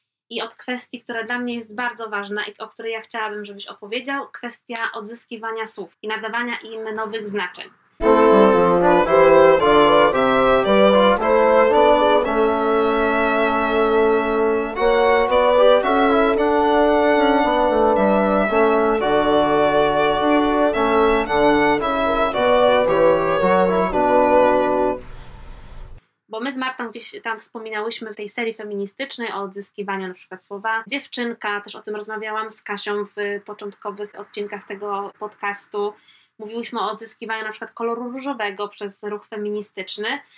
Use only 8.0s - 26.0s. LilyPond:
<<
  \new Staff \with { instrumentName = "violin" } { \time 4/4 \tempo 4 = 113 a'4. b'8 c''4 d''4 | e''4 d''4 c''4 d''4 | e''1~ | e''8. fis''4 d''4 e''4 fis''16~ |
fis''2~ fis''8. e''4~ e''16~ | e''8. d''2.~ d''16 | e''4 fis''4 e''4 d''4 | cis''2 b'2 | }
  \new Staff \with { instrumentName = "horn" } { \time 4/4 e'4 f'4 g'4 a'8 b'8 | c''4 b'4 a'4. gis'8 | a'1~ | a'8. cis''4 b'4 a'4~ a'16~ |
a'4.~ a'16 b'2 a'16~ | a'1~ | a'2~ a'8 ais'8 b'4~ | b'4 ais'4 fis'2 | }
  \new Staff \with { instrumentName = "trombone" } { \time 4/4 c'4. d'8 e'4 f'4 | g'4. f'8 e'4 d'4 | cis'1~ | cis'8. fis'4. g'8 fis'8 e'8 d'16~ |
d'2.~ d'8. cis'16~ | cis'8. fis'2.~ fis'16 | cis'4 d'4 e'4 fis'4 | g'4 fis'8 e'8 d'2 | }
  \new Staff \with { instrumentName = "bassoon" } { \time 4/4 a8 g8 f4 e4 d4 | c4 g4 a4 b4 | a1~ | a8. ais4 b4 cis'4 d'16~ |
d'4~ d'16 cis'8 b8 a8 g4 a16~ | a8. d2~ d16 d'4 | a4 d4 cis4 b,4 | e4 fis4 b,2 | }
>>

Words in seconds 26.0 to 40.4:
Bo my z Martą gdzieś tam wspominałyśmy w tej serii feministycznej o odzyskiwaniu na przykład słowa dziewczynka, też o tym rozmawiałam z Kasią w początkowych odcinkach tego podcastu. Mówiłyśmy o odzyskiwaniu na przykład koloru różowego przez ruch feministyczny,